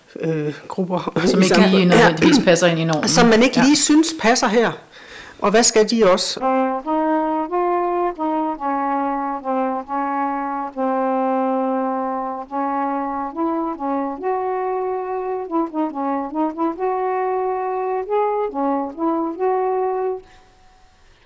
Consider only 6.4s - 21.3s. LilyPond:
\new Staff \with { instrumentName = "saxophone" } { \time 4/4 \tempo 4 = 139 c'4 dis'4. f'4. | dis'4 cis'2 c'4 | cis'2 c'2~ | c'2 cis'2 |
e'4 cis'4 fis'2~ | fis'4 e'8 dis'8 cis'4 dis'8 e'8 | fis'2. gis'4 | cis'4 e'4 fis'2 | }